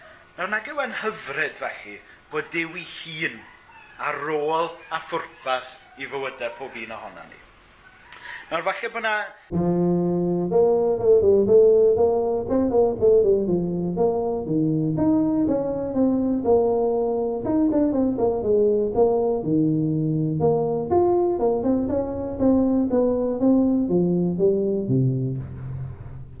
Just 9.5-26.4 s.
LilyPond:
\new Staff \with { instrumentName = "tuba" } { \time 4/4 \tempo 4 = 121 f2 ais4 a8 g8 | a4 ais4 c'8 ais8 a8 g8 | f4 ais4 dis4 dis'4 | cis'4 c'4 ais2 |
dis'8 d'8 c'8 ais8 gis4 ais4 | dis2 ais4 f'4 | ais8 c'8 cis'4 c'4 b4 | c'4 f4 g4 c4 | }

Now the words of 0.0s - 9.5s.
Nawr nag yw yn hyfryd felly bod Dyw ei hun a rôl a phwrpas i fywydau pob un ohono ni. Nawr falle bod yna